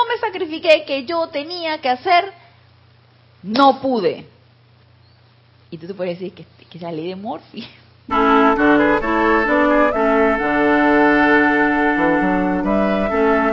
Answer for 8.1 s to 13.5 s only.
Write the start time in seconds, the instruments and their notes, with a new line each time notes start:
8.10 bassoon A3, clarinet C#4, oboe E4, flute A4
8.55 bassoon D3, clarinet D4, oboe F#4
8.76 oboe G#4, flute B4
9.00 bassoon A3, clarinet E4, oboe A4, flute C#5
9.44 bassoon B3, clarinet D4, flute D5
9.69 oboe G#4
9.92 bassoon A3, clarinet C#4, oboe A4, flute E5
10.38 bassoon D3, clarinet D4, flute F#5
11.96 bassoon E3
12.20 bassoon F#3
12.64 bassoon G3, oboe B4, flute E5
13.09 bassoon A3, clarinet C#4, oboe A4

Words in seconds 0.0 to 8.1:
me sacrifiqué, que yo tenía que hacer, no pude. Y tú te puedes decir que, que es la ley de Morphy.